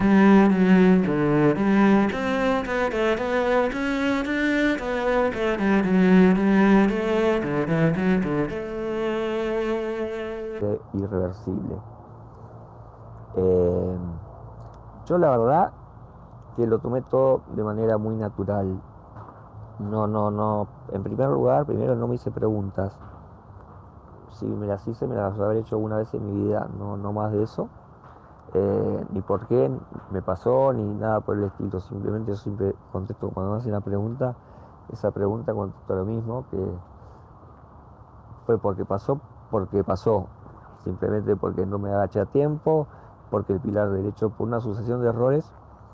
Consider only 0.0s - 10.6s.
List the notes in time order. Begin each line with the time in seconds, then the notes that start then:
0.00 G3
0.50 F#3
1.06 D3
1.56 G3
2.12 C4
2.65 B3
2.91 A3
3.17 B3
3.72 C#4
4.25 D4
4.78 B3
5.34 A3
5.58 G3
5.83 F#3
6.36 G3
6.89 A3
7.43 D3
7.67 E3
7.96 F#3
8.23 D3
8.49 A3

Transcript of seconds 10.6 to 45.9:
era irreversible. Eh, yo la verdad que lo tomé todo de manera muy natural. No, no, no. En primer lugar, primero no me hice preguntas. Si me las hice, me las habré hecho una vez en mi vida, no, no más de eso. Eh, ni por qué me pasó, ni nada por el estilo. Simplemente yo siempre contesto cuando me hacen una pregunta, esa pregunta contesto lo mismo, que fue porque pasó, porque pasó. Simplemente porque no me agaché a tiempo, porque el pilar derecho, por una sucesión de errores